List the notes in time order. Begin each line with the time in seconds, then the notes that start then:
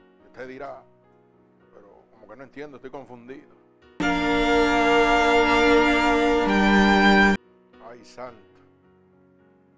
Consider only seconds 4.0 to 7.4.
4.00 A#3 D4 A#4 F5
6.45 G3 G5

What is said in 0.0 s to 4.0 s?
Usted dirá, que no entiendo, estoy confundido.